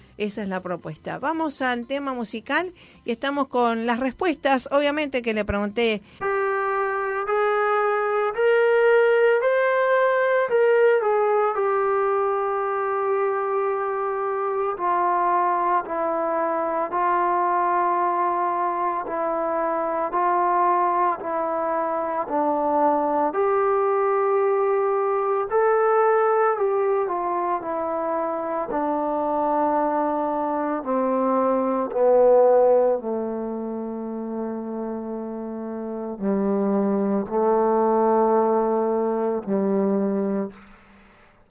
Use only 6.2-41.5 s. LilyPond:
\new Staff \with { instrumentName = "trombone" } { \time 4/4 \tempo 4 = 56 g'4 gis'4 ais'4 c''4 | ais'8 gis'8 g'2. | f'4 e'4 f'2 | e'4 f'4 e'4 d'4 |
g'2 a'4 g'8 f'8 | e'4 d'2 c'4 | b4 a2. | g4 a2 g4 | }